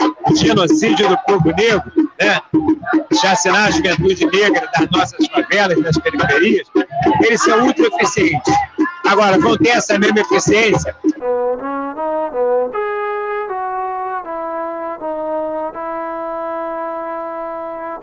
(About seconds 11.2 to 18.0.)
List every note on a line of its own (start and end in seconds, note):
11.20 11.58 B3
11.58 11.96 C#4
11.96 12.32 D#4
12.32 12.69 B3
12.73 13.48 G#4
13.48 14.24 F#4
14.24 14.99 E4
14.99 15.73 D#4
15.73 18.01 E4